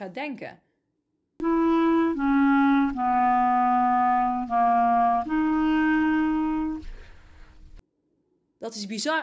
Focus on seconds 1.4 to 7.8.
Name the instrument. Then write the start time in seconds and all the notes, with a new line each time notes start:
clarinet
1.40 E4
2.14 C#4
2.93 B3
4.47 A#3
5.25 D#4